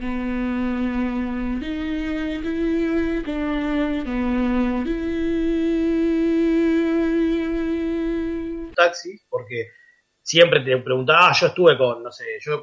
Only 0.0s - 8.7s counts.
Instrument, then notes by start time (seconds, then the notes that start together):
viola
0.00 B3
1.61 D#4
2.43 E4
3.25 D4
4.05 B3
4.85 E4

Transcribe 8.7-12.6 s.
taxis, porque siempre te preguntan, ah, yo estuve con, no sé, yo